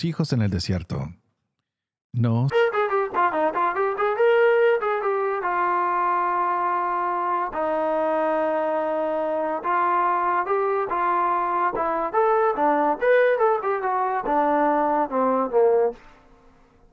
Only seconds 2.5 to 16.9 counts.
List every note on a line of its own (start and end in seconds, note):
2.51 2.72 A#4
2.73 2.89 G#4
2.89 3.10 G4
3.15 3.32 F4
3.32 3.53 D#4
3.54 3.75 F4
3.75 3.96 G4
3.97 4.16 G#4
4.16 4.79 A#4
4.81 5.02 G#4
5.02 5.42 G4
5.42 7.52 F4
7.53 9.63 D#4
9.63 10.46 F4
10.46 10.88 G4
10.89 11.73 F4
11.75 12.12 E4
12.12 12.54 A4
12.56 12.98 D4
13.00 13.38 B4
13.38 13.59 A4
13.62 13.82 G4
13.82 14.24 F#4
14.26 15.09 D4
15.09 15.50 C4
15.50 15.92 A#3